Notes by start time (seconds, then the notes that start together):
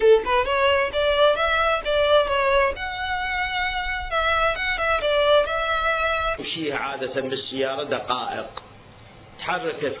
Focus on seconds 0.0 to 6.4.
0.00 A4
0.25 B4
0.45 C#5
0.92 D5
1.35 E5
1.85 D5
2.27 C#5
2.76 F#5
4.10 E5
4.55 F#5
4.78 E5
5.01 D5
5.45 E5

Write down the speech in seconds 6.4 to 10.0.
نمشيها عادة بالسيارة دقائق. تحركت